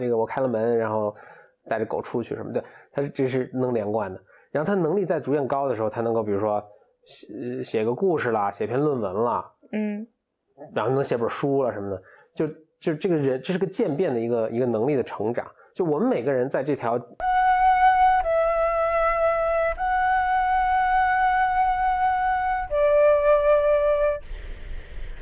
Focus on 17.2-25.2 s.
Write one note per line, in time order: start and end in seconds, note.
17.20 18.22 F#5
18.22 19.75 E5
19.77 22.69 F#5
22.69 24.22 D5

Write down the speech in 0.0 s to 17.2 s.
这个我开了门，然后带着狗出去什么的，他这是能连贯的。然后他能力在逐渐高的时候，他能够比如说写写个故事啦，写篇论文啦，嗯然后能写本书了什么的，就就这个人这是个渐变的一个一个能力的成长。就我们每个人在这条